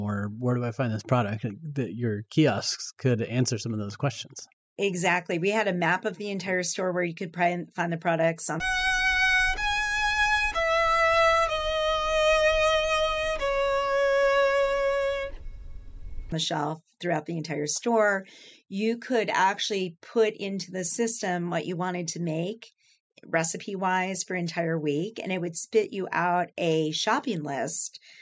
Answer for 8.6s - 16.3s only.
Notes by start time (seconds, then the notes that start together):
8.60 F#5
9.57 G#5
10.54 E5
11.48 D#5
13.39 C#5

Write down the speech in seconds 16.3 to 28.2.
the shelf throughout the entire store. You could actually put into the system what you wanted to make recipe wise for entire week and it would spit you out a shopping list